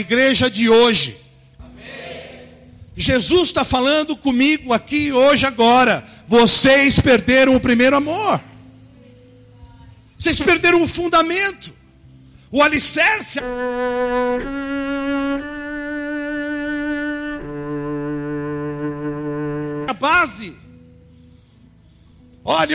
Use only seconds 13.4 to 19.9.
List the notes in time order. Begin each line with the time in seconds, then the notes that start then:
13.40 B3
14.42 C#4
15.40 D4
17.42 D3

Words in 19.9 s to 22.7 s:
a base. Olha,